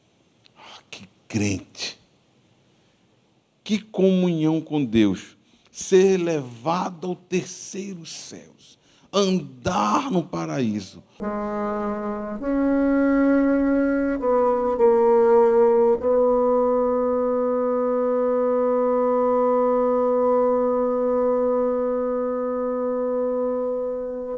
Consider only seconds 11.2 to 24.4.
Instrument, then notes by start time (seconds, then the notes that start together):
bassoon
11.20 G#3
12.39 C#4
14.19 B3
14.77 A#3
15.99 B3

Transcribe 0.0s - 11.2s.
Ah, que crente! Que comunhão com Deus! Ser levado ao terceiro céus, andar no paraíso,